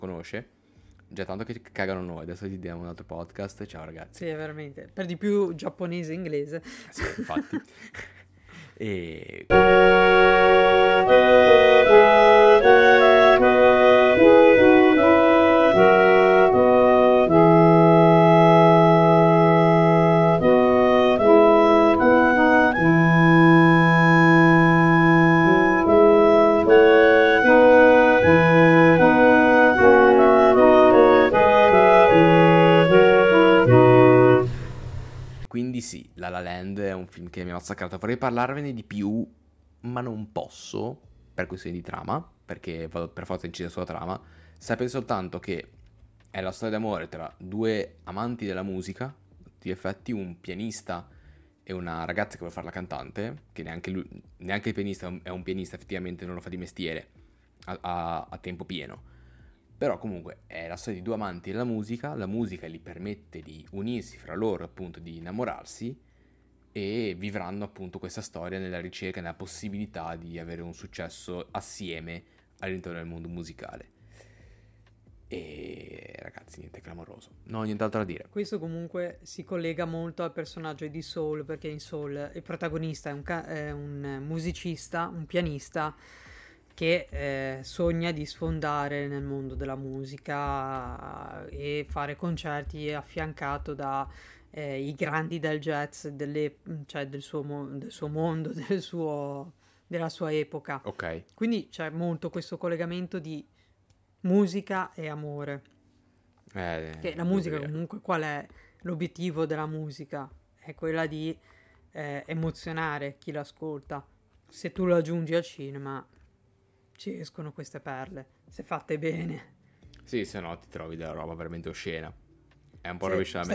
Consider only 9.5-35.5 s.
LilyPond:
<<
  \new Staff \with { instrumentName = "clarinet" } { \time 4/4 \tempo 4 = 77 cis''2 dis''4 e''4 | fis''8 e''8 dis''4 b'4 e''4~ | e''4 dis''4 e''2~ | e''2 dis''4 e''4 |
fis''4 gis''2.~ | gis''4 e''4 fis''2 | gis''4 fis''4. e''8 dis''8 cis''8 | dis''8 e''8 cis''2 b'4 | }
  \new Staff \with { instrumentName = "clarinet" } { \time 4/4 ais'2 b'2 | cis''4 b'2. | ais'4 b'2.~ | b'1~ |
b'1~ | b'2 cis''4 b'4~ | b'2 fis'2 | b'2 ais'4 fis'4 | }
  \new Staff \with { instrumentName = "saxophone" } { \time 4/4 fis'2. gis'4 | fis'2 gis'8 fis'8 e'4 | fis'2 gis'2~ | gis'2 fis'4 e'4~ |
e'8 dis'8 e'2.~ | e'2. dis'4 | e'4 dis'4 cis'4 dis'4 | gis'2 fis'8 e'8 dis'4 | }
  \new Staff \with { instrumentName = "tuba" } { \time 4/4 fis2 b8 ais8 gis4 | ais4 b4 e'8 dis'8 cis'4 | fis4 b4 e2~ | e2 b4 gis4 |
b4 e2.~ | e8 fis8 gis4 a4 b4 | e4 b4 ais4 b8 ais8 | gis8 fis8 e4 fis4 b,4 | }
>>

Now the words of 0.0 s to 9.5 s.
conosce. Già tanto che cagano noi, adesso ti diamo un altro podcast, ciao ragazzi. Sì, veramente, per di più giapponese e inglese. Sì, infatti. e